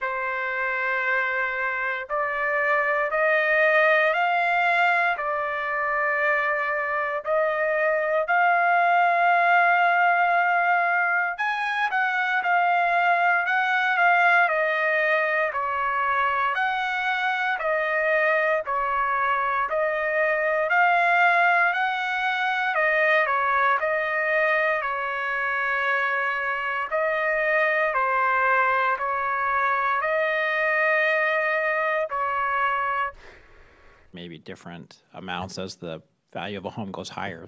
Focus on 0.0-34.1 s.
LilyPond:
\new Staff \with { instrumentName = "trumpet" } { \time 4/4 \tempo 4 = 58 c''2 d''4 dis''4 | f''4 d''2 dis''4 | f''2. gis''8 fis''8 | f''4 fis''8 f''8 dis''4 cis''4 |
fis''4 dis''4 cis''4 dis''4 | f''4 fis''4 dis''8 cis''8 dis''4 | cis''2 dis''4 c''4 | cis''4 dis''2 cis''4 | }